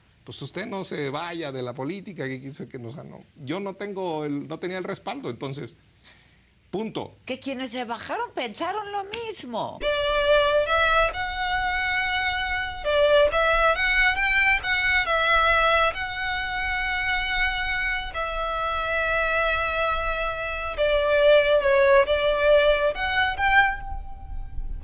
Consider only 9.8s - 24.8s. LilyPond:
\new Staff \with { instrumentName = "violin" } { \time 4/4 \tempo 4 = 137 d''2 e''4 fis''4~ | fis''2. d''4 | e''4 fis''4 g''4 fis''4 | e''2 fis''2~ |
fis''2. e''4~ | e''1~ | e''4 d''2 cis''4 | d''2 fis''4 g''4 | }